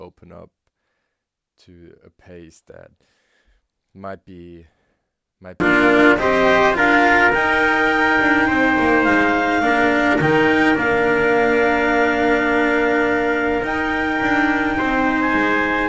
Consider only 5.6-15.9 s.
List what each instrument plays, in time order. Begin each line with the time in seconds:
5.60 double bass A#3, cello D4, trumpet F4, clarinet A#4
6.17 double bass C4, cello G4, trumpet C5, clarinet D#5
6.73 double bass D4, cello F4, trumpet A#4, clarinet F5
7.33 double bass D#4, cello D#4, clarinet G5
8.20 double bass D4
8.47 double bass C4, trumpet C5
8.79 double bass A#3
9.03 double bass G#3, clarinet F5
9.61 double bass A#3, cello D4, trumpet A#4
10.20 double bass D#3, cello D#4, clarinet G5
10.75 double bass A#3, cello D4, clarinet F5
13.62 double bass D#4, cello D#4, clarinet G5
14.21 double bass D4
14.78 double bass C4, trumpet C5
15.20 clarinet G#5
15.33 double bass G#3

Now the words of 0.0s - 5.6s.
open up to a pace that might be might